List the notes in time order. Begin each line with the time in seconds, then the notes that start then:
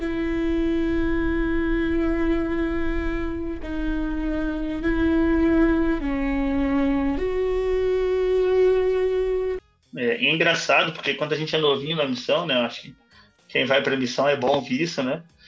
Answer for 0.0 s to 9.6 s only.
0.00 E4
3.62 D#4
4.82 E4
6.01 C#4
7.17 F#4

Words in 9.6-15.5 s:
É, é engraçado, porque quando a gente é novinho na missão, né? Eu acho que quem vai para missão é bom ouvir isso, né?